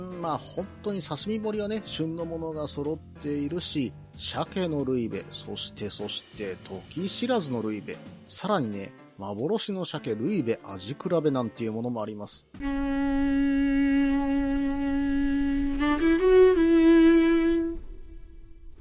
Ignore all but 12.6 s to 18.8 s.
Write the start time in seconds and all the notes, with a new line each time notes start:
12.60 C#4
15.79 D4
16.00 E4
16.19 F#4
16.55 E4